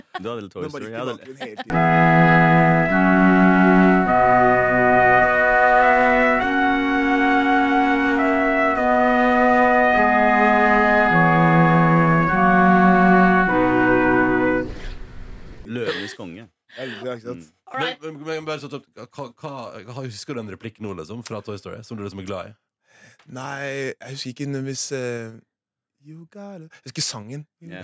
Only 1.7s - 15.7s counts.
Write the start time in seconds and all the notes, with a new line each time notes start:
1.70 E3 B3 G#4 E5
2.89 F#3 C#4 F#4
4.06 B2 B3 D#5
5.22 B3
5.81 E5
6.40 A#3 C#4 F#5
8.18 E5
8.76 B3 D#5
9.95 G#3 G#4
11.10 E3 C#5
12.27 F#3 A#3 F#4
13.47 B2 D#4 B4